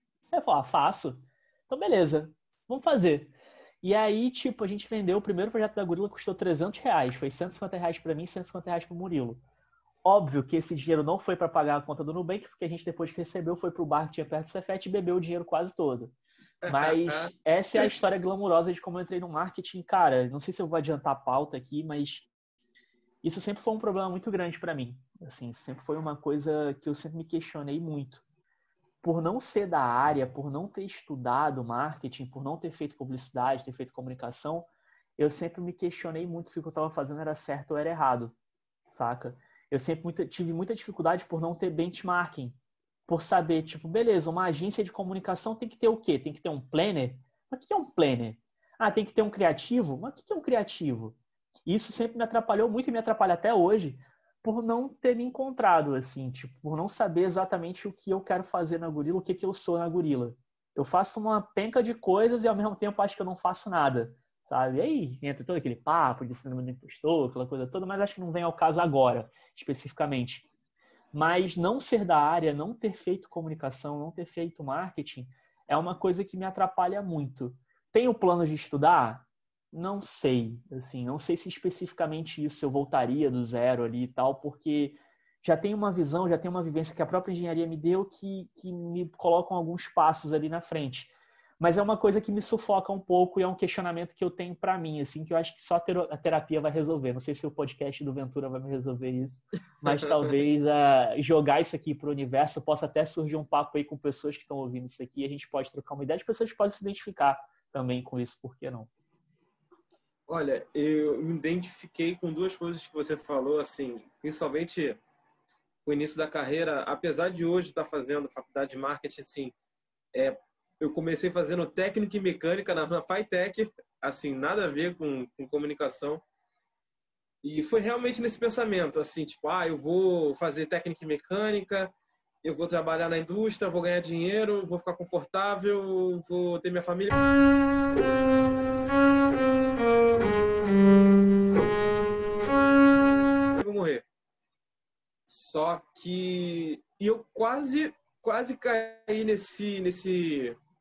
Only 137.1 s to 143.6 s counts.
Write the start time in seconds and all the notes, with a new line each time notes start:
137.10 C#4
137.99 C4
138.88 C#4
139.33 C4
139.77 A#3
140.23 G#3
140.67 G3
141.58 G#3
142.46 C#4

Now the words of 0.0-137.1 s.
Aí eu falei, ah, faço. Então, beleza, vamos fazer. E aí, tipo, a gente vendeu o primeiro projeto da Gorila, custou 300 reais. Foi 150 reais para mim e 150 reais para o Murilo. Óbvio que esse dinheiro não foi para pagar a conta do Nubank, porque a gente, depois que recebeu, foi para o bar que tinha perto do Cefet e bebeu o dinheiro quase todo. Mas essa é a história glamurosa de como eu entrei no marketing. Cara, não sei se eu vou adiantar a pauta aqui, mas isso sempre foi um problema muito grande para mim. Assim, sempre foi uma coisa que eu sempre me questionei muito por não ser da área, por não ter estudado marketing, por não ter feito publicidade, ter feito comunicação, eu sempre me questionei muito se o que eu estava fazendo era certo ou era errado, saca? Eu sempre muito, tive muita dificuldade por não ter benchmarking, por saber, tipo, beleza, uma agência de comunicação tem que ter o quê? Tem que ter um planner? Mas o que é um planner? Ah, tem que ter um criativo? Mas o que é um criativo? Isso sempre me atrapalhou muito e me atrapalha até hoje, por não ter me encontrado, assim, tipo, por não saber exatamente o que eu quero fazer na gorila, o que, que eu sou na gorila. Eu faço uma penca de coisas e ao mesmo tempo acho que eu não faço nada, sabe? E aí entra todo aquele papo de síndrome do impostor, aquela coisa toda, mas acho que não vem ao caso agora, especificamente. Mas não ser da área, não ter feito comunicação, não ter feito marketing, é uma coisa que me atrapalha muito. Tenho plano de estudar? Não sei, assim, não sei se especificamente isso eu voltaria do zero ali e tal, porque já tem uma visão, já tem uma vivência que a própria engenharia me deu que, que me colocam alguns passos ali na frente. Mas é uma coisa que me sufoca um pouco e é um questionamento que eu tenho para mim, assim, que eu acho que só a terapia vai resolver. Não sei se o podcast do Ventura vai me resolver isso, mas talvez uh, jogar isso aqui para o universo possa até surgir um papo aí com pessoas que estão ouvindo isso aqui. A gente pode trocar uma ideia, as pessoas podem se identificar também com isso, por que não? Olha, eu me identifiquei com duas coisas que você falou, assim, principalmente o início da carreira, apesar de hoje estar fazendo faculdade de marketing, assim, é, eu comecei fazendo técnica e mecânica na, na FITEC, assim, nada a ver com, com comunicação. E foi realmente nesse pensamento, assim, tipo, ah, eu vou fazer técnica e mecânica, eu vou trabalhar na indústria, vou ganhar dinheiro, vou ficar confortável, vou ter minha família